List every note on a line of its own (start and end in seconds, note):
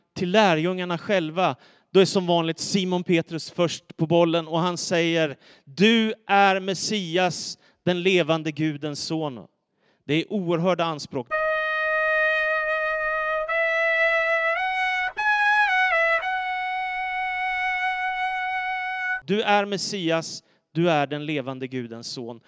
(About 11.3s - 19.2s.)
11.30 13.47 D#5
13.47 14.55 E5
14.55 15.10 F#5
15.16 15.68 G#5
15.68 15.91 F#5
15.91 16.19 E5
16.21 19.21 F#5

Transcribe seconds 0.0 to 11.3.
till lärjungarna själva, då är som vanligt Simon Petrus först på bollen och han säger Du är Messias, den levande Gudens son. Det är oerhörda anspråk.